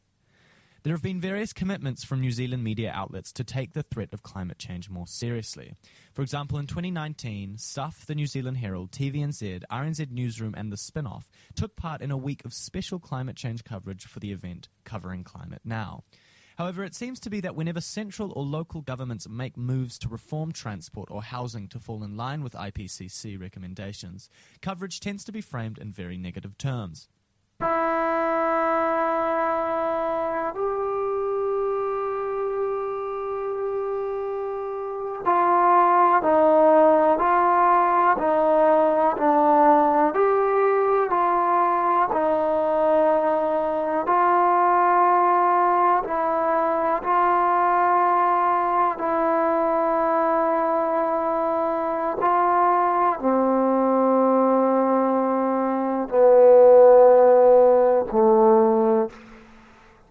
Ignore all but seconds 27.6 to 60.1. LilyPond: \new Staff \with { instrumentName = "trombone" } { \time 4/4 \tempo 4 = 61 e'2. g'4~ | g'2.~ g'8. f'16~ | f'8. dis'4 f'4 dis'4 d'16~ | d'8. g'4 f'4 dis'4~ dis'16~ |
dis'8. f'2 e'4 f'16~ | f'4.~ f'16 e'2~ e'16~ | e'4 f'4 c'2~ | c'4 b2 a4 | }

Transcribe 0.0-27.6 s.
There have been various commitments from New Zealand media outlets to take the threat of climate change more seriously. For example, in 2019, Stuff, the New Zealand Herald, TVNZ, RNZ Newsroom, and The Spinoff took part in a week of special climate change coverage for the event covering Climate Now. However, it seems to be that whenever central or local governments make moves to reform transport or housing to fall in line with IPCC recommendations, coverage tends to be framed in very negative terms.